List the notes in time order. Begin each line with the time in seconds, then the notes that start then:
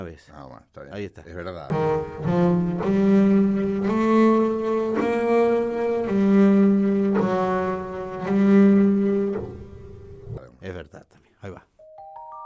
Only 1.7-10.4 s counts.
1.70 D#3
2.25 F3
2.83 G3
3.88 A3
5.00 A#3
6.07 G3
7.19 F#3
8.26 G3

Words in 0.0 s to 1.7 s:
vez. Ah, bueno, está bien. Ahí está. Es verdad.